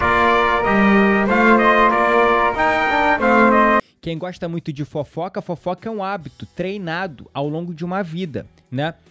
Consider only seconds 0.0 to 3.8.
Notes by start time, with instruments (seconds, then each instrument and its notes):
0.00 double bass A#3, trombone F4, flute A#4, trumpet D5
0.63 double bass G3, trombone G4, trumpet D#5
1.26 double bass A3, trombone F4, flute C5, trumpet F5
1.58 trumpet D#5
1.90 double bass A#3, flute A#4, trumpet D5
2.54 trombone D#4, double bass D#4, trumpet G5
2.89 trombone D4
3.18 double bass A3, trombone C4, flute C5, trumpet F5
3.51 trumpet D#5